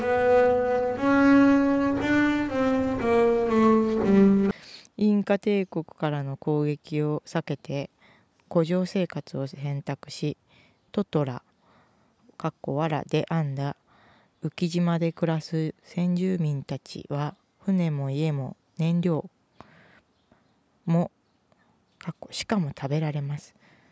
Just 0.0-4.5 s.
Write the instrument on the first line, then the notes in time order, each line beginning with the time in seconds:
double bass
0.00 B3
0.97 C#4
2.01 D4
2.49 C4
3.00 A#3
3.49 A3
4.04 G3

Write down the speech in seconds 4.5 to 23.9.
インカ帝国からの攻撃を避けて古城生活を選択しトトラかっこわらで編んだ浮島で暮らす先住民たちは船も家も燃料もしかも食べられます。